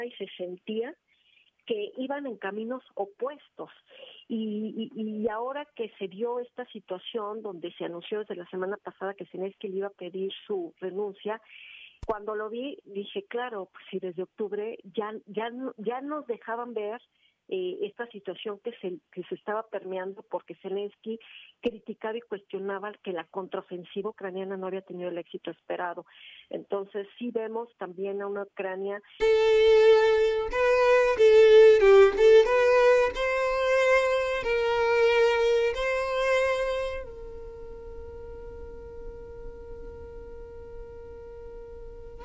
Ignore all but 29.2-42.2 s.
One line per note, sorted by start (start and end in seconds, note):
29.20 30.49 A4
30.51 31.17 B4
31.17 31.80 A4
31.80 32.13 G4
32.17 32.45 A4
32.45 33.10 B4
33.15 34.43 C5
34.43 35.73 A#4
35.74 37.03 C5
37.03 42.24 A#4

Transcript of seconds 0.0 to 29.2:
y se sentía que iban en caminos opuestos. Y, y, ahora que se dio esta situación donde se anunció desde la semana pasada que Zelensky le iba a pedir su renuncia, cuando lo vi dije, claro, pues si desde octubre ya, ya, ya nos dejaban ver eh, esta situación que se, que se estaba permeando porque Zelensky criticaba y cuestionaba que la contraofensiva ucraniana no había tenido el éxito esperado. Entonces sí vemos también a una Ucrania